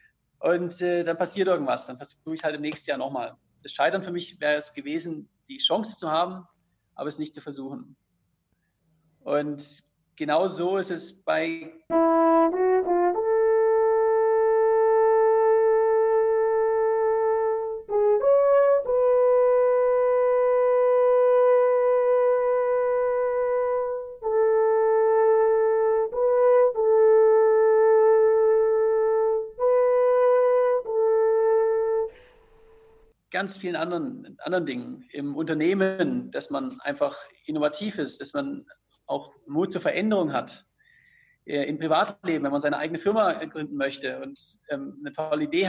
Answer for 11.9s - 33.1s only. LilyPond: \new Staff \with { instrumentName = "horn" } { \time 4/4 \tempo 4 = 95 e'4 fis'8 f'8 a'2~ | a'1~ | a'4. gis'8 cis''4 b'4~ | b'1~ |
b'2.~ b'8 a'8~ | a'2~ a'8 b'4 a'8~ | a'1 | b'2 a'2 | }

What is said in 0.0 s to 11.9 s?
Und äh, dann passiert irgendwas. Dann versuche ich es halt im nächsten Jahr nochmal. Das Scheitern für mich wäre es gewesen, die Chance zu haben, aber es nicht zu versuchen. Und genau so ist es bei